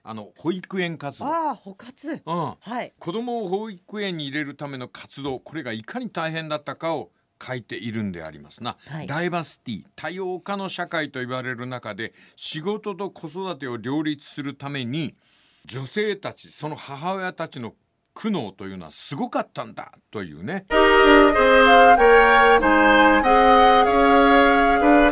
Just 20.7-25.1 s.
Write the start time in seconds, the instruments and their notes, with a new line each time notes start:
20.70 bassoon D#4, clarinet G4, oboe A#4, flute D#5
21.03 bassoon D4
21.32 bassoon C4, clarinet G#4, oboe C5
21.65 flute F5
21.96 bassoon A#3, clarinet A#4, oboe C#5, flute G5
22.59 bassoon G#3, clarinet D#4, oboe C5, flute G#5
23.21 bassoon C4, clarinet G#4, oboe D#5, flute F#5
23.84 bassoon C#4, oboe C#5, flute F5
24.80 bassoon D4, oboe B4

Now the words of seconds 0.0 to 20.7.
あの、保育園活動。ああ捕獲。うん。はい。子供を保育園に入れるための活動これがいかに大変だったかを書いているんでありますな、はい。ダイバーシティ多様化の社会と言われる中で仕事と子育てを両立するために女性たちその母親たちの苦悩というのはすごかったんだというね。